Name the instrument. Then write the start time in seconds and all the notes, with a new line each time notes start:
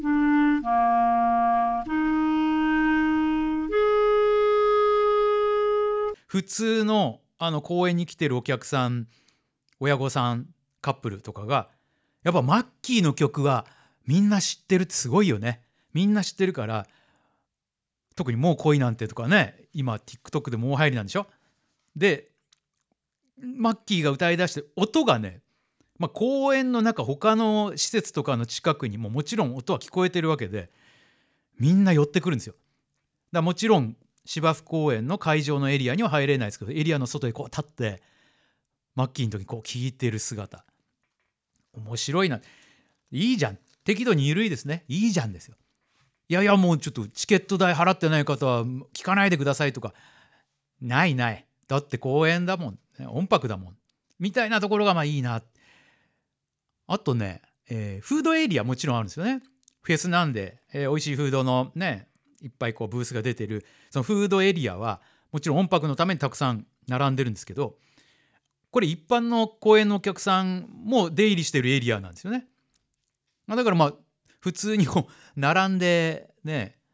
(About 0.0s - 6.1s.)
clarinet
0.00 D4
0.62 A#3
1.86 D#4
3.69 G#4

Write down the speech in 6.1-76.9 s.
普通のあの公園に来てるお客さん親御さんカップルとかがやっぱマッキーの曲はみんな知ってるってすごいよね。みんな知ってるから 特に「もう恋なんて」とかね今 TikTok でも大入りなんでしょ？でマッキーが歌いだして音がねまあ、公園の中他の施設とかの近くにももちろん音は聞こえてるわけでみんな寄ってくるんですよ。だもちろん芝生公園の会場のエリアには入れないですけどエリアの外にこう立ってマッキーの時にこう聞いてる姿。面白いな。いいじゃん。適度に緩いですね。いいじゃんですよ。いやいやもうちょっとチケット代払ってない方は聞かないでくださいとか。ないない。だって公園だもん。音泊だもん。みたいなところがまあいいな。あとね、えー、フードエリアもちろんあるんですよね。フェスなんで、えー、美味しいフードのね、いっぱいこうブースが出てる、そのフードエリアは、もちろん音泊のためにたくさん並んでるんですけど、これ一般の公園のお客さんも出入りしてるエリアなんですよね。だからまあ、普通にこう、並んでね、